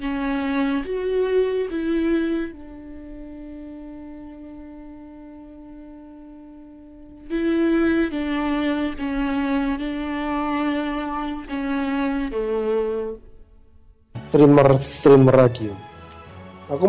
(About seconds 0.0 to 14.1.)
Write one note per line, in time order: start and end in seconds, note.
0.00 0.83 C#4
0.84 1.68 F#4
1.70 2.52 E4
2.52 7.30 D4
7.30 8.11 E4
8.11 8.94 D4
8.98 9.79 C#4
9.79 11.45 D4
11.48 12.31 C#4
12.31 13.15 A3